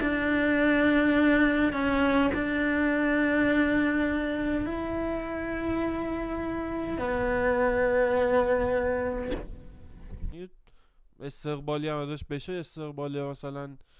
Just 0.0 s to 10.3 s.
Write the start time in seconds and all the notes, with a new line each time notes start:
0.00 D4
1.72 C#4
2.34 D4
4.65 E4
6.98 B3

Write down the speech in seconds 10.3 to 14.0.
یه استقبالی هم ازش بشه استقبالی مثلا